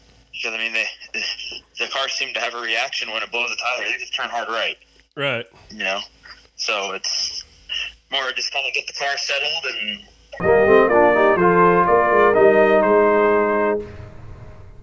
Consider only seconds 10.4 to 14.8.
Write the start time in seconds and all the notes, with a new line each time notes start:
10.40 G3 A#3 G4 D#5
10.66 A3 C4
10.87 A#3 D4 F4 D5
11.14 D#4 G4
11.35 F3 F4 A4 C5
11.86 A#3 A#4 D5
12.11 G#3
12.34 G3 D#4 D#5
12.82 G#3 G#4 C5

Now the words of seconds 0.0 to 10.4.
Because I mean, they, the car seemed to have a reaction when it blows a tire. They just turn hard right, Right. you know. So it's more just kind of get the car settled and